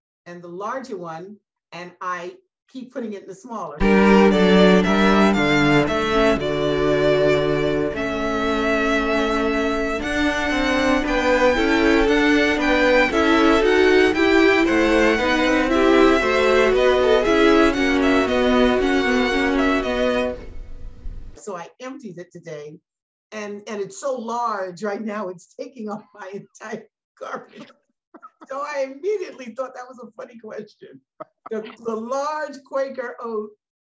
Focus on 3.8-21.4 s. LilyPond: <<
  \new Staff \with { instrumentName = "violin" } { \time 4/4 \tempo 4 = 116 ais'4 d''4 e''4 f''4 | e''4 d''2. | e''1 | fis''2 g''2 |
fis''4 g''4 e''4 fis''4 | g''4 fis''2 e''4~ | e''4 dis''4 e''4 fis''8 e''8 | dis''4 fis''4. e''8 dis''4 | }
  \new Staff \with { instrumentName = "violin" } { \time 4/4 g'4 a'4 ais'4 a'4~ | a'1~ | a'1~ | a'2 b'4 a'4~ |
a'4 b'4 a'2 | g'4 c''4 b'4 g'4 | c''4 b'8 a'8 gis'4 fis'4~ | fis'1 | }
  \new Staff \with { instrumentName = "viola" } { \time 4/4 d'1~ | d'8 cis'8 fis'2. | cis'1 | d'2. e'4 |
d'2 e'4 fis'4 | e'2 dis'4 e'4 | fis'2 e'4 cis'4 | b4 cis'8 b8 cis'4 b4 | }
  \new Staff \with { instrumentName = "cello" } { \time 4/4 g4 fis4 g4 d4 | a4 d2. | a1 | d'4 c'4 b4 cis'4 |
d'4 b4 cis'4 dis'4 | e'4 a4 b8 c'4. | a4 b4 cis'4 ais4 | b4 ais2 b4 | }
>>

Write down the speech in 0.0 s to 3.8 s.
and the larger one, and I keep putting it in the smaller.